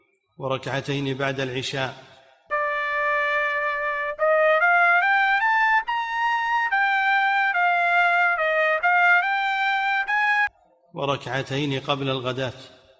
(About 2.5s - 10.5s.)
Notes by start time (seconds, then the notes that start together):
2.50 D5
4.18 D#5
4.60 F5
5.01 G5
5.40 A5
5.86 A#5
6.71 G5
7.53 F5
8.37 D#5
8.82 F5
9.22 G5
10.06 G#5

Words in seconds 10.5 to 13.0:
وركعتين قبل الغداة.